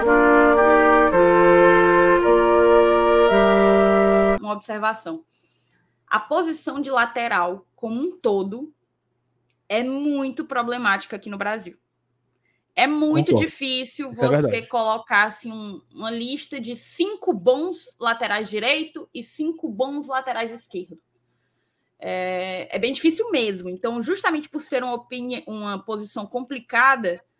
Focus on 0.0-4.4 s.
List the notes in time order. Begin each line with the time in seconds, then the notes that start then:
0.00 A#3 D4 F4 D5
0.56 D#4 G4
1.11 F3 F4 A4 C5
2.21 A#3 A#4 D5
3.28 G3 G4 E5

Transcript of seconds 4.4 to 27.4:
Uma observação. A posição de lateral, como um todo, é muito problemática aqui no Brasil. É muito Concordo. difícil Isso é você é colocar assim, um, uma lista de cinco bons laterais direito e cinco bons laterais esquerdo. É, é bem difícil mesmo. Então, justamente por ser uma, opinião, uma posição complicada,